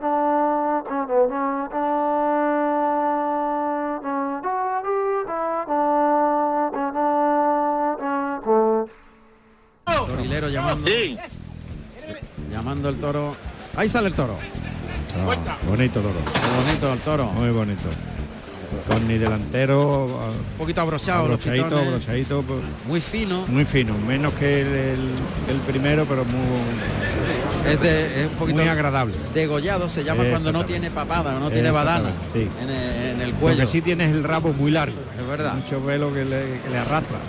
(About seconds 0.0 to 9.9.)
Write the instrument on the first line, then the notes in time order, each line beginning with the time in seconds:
trombone
0.00 D4
0.89 C#4
1.07 B3
1.28 C#4
1.71 D4
4.01 C#4
4.42 F#4
4.83 G4
5.27 E4
5.67 D4
6.74 C#4
6.93 D4
7.99 C#4
8.45 A3